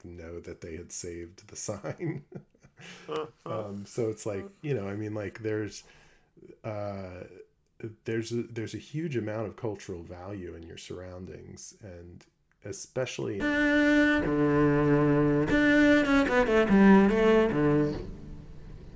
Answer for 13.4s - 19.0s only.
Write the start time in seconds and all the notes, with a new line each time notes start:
13.40 D4
14.25 D3
15.50 D4
16.05 C#4
16.28 B3
16.46 A3
16.69 G3
17.09 A3
17.52 D3